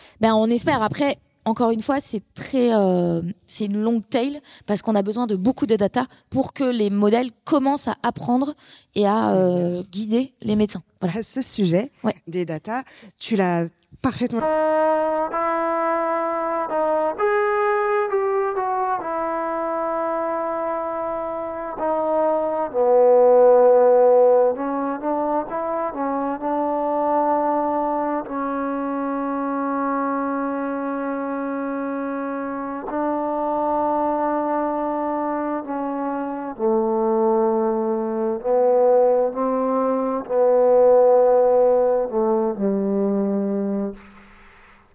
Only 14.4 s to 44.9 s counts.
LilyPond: \new Staff \with { instrumentName = "trombone" } { \time 4/4 \tempo 4 = 65 dis'4 e'4. dis'8 gis'4 | g'8 fis'8 e'2. | dis'4 b2 cis'8 d'8 | e'8 cis'8 d'2 cis'4~ |
cis'1 | d'2. cis'4 | a2 b4 c'4 | b2 a8 g4. | }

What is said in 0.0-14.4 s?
Ben on espère. Après, encore une fois, c'est très, euh, c'est une longue tail parce qu'on a besoin de beaucoup de data pour que les modèles commencent à apprendre et à euh, guider les médecins. Voilà. Ce sujet des data, tu l'as parfaitement